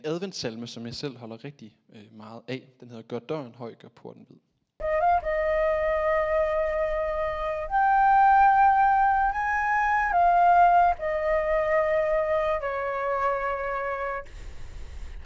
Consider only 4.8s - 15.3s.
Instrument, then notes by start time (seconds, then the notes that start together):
flute
4.80 D#5
5.00 F5
5.21 D#5
7.67 G5
9.32 G#5
10.12 F5
10.98 D#5
12.60 C#5